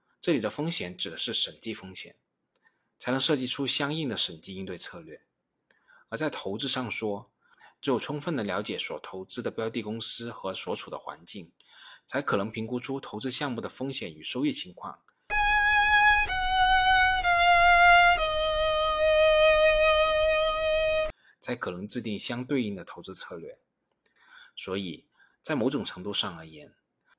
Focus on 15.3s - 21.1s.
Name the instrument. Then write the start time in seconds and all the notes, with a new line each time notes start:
violin
15.30 G#5
16.28 F#5
17.23 F5
18.17 D#5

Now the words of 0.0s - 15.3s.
这里的风险指的是审计风险。才能设计出相应的审计应对策略。而在投资上说，只有充分的了解所投资的标的公司和所处的环境，才可能评估出投资项目的风险与收益情况，